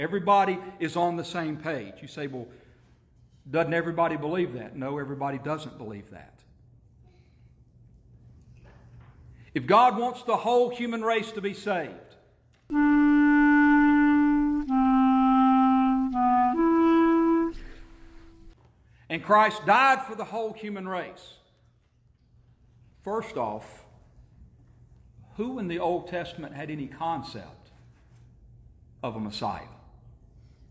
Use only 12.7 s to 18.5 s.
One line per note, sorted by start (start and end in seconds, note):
12.70 14.64 D4
14.65 16.10 C4
16.10 16.54 B3
16.54 17.50 E4